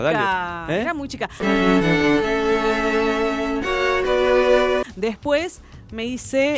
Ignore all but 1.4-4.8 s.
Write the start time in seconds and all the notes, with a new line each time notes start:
1.40 G3 C#4 A4 E5
1.59 F#3
1.80 E3 D4 F#5
2.01 D3
2.20 A3 C#4 E5
3.61 A#3 F#4 C#5 F#5
4.04 B3 B4 D5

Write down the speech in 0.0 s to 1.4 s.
Dale. ¿Eh? Era muy chica.